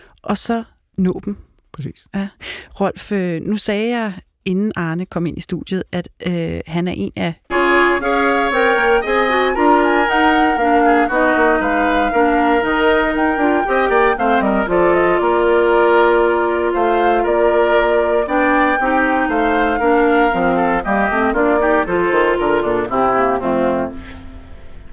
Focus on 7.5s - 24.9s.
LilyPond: <<
  \new Staff \with { instrumentName = "flute" } { \time 4/4 \tempo 4 = 117 cis''4 f''4 g''4 gis''4 | ais''8 gis''8 fis''4 f''4 dis''4 | f''2 dis''4 g''4~ | g''4 f''8 dis''8 d''8 dis''8 d''4~ |
d''2 f''4 d''4~ | d''4 g''2 f''4~ | f''2 dis''4 d''4 | c''4 ais'8 a'8 g'4 f'4 | }
  \new Staff \with { instrumentName = "oboe" } { \time 4/4 gis'4 cis''2 dis''4 | ais'2~ ais'8 gis'8 fis'4 | b'4 ais'2. | dis''8 d''8 c''8 ais'8 a'4 ais'4~ |
ais'2 c''4 ais'4~ | ais'4 d''4 g'4 c''4 | ais'4. a'8 g'4 f'8 g'8 | a'4 ais'8 d'8 e'4 c'4 | }
  \new Staff \with { instrumentName = "clarinet" } { \time 4/4 f'4 gis'4 ais'4 gis'8 fis'8 | f'4 dis'4 d'4 dis'4~ | dis'4 d'4 dis'4. f'8 | g'4 c'4 f'2~ |
f'1~ | f'4 d'4 dis'2 | d'4 c'4 ais8 c'8 d'8 dis'8 | f'2 c'8 ais8 a4 | }
  \new Staff \with { instrumentName = "bassoon" } { \time 4/4 cis4 cis'4 c'8 ais8 c'4 | d'4 dis'4 ais4 b8 ais8 | gis4 ais4 dis4 dis'8 d'8 | c'8 ais8 a8 g8 f4 ais4~ |
ais2 a4 ais4~ | ais4 b4 c'4 a4 | ais4 f4 g8 a8 ais4 | f8 dis8 d8 ais,8 c4 f,4 | }
>>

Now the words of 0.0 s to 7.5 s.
og så nå dem. præcis. Rolf, øh, nu sagde jeg, inden Arne kom ind i studiet, at øh, han er en af